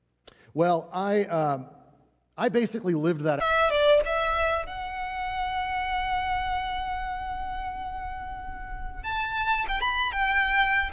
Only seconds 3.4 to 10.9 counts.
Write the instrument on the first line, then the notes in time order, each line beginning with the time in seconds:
violin
3.40 E5
3.70 D5
4.05 E5
4.66 F#5
9.03 A5
9.68 G5
9.80 B5
10.12 G5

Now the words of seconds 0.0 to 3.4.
Well, I, um, I basically lived that